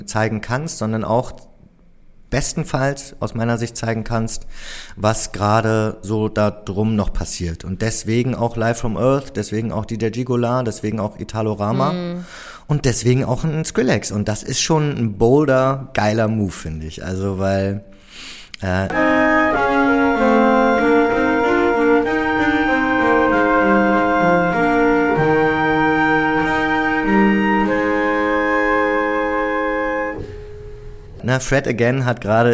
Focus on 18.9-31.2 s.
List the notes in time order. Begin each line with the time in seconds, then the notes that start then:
18.90 C4 D#4 D#5 G#5
19.52 C#4 G#4 F5
19.86 A#4
20.14 A3 C4 C5
20.77 A#3 D4 A#4
21.10 C4 D#4
21.43 D4 F4
21.73 A#3 D4
22.04 D#4 G5
22.38 D4
22.67 C4 C5
22.99 A#3
23.30 G#3 F5
23.61 G3
23.92 G#3
24.21 F3
24.53 A#3 D4 A#4
25.16 D#3 D#4 G5
26.43 D#4
27.03 G3 A#5
27.64 G#3 C5 G#5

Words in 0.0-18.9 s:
zeigen kannst, sondern auch bestenfalls aus meiner Sicht zeigen kannst, was gerade so da drum noch passiert. Und deswegen auch Live from Earth, deswegen auch DJ Gigola, deswegen auch Italorama und deswegen auch ein Skrillex. Und das ist schon ein bolder, geiler Move, finde ich. Also, weil äh,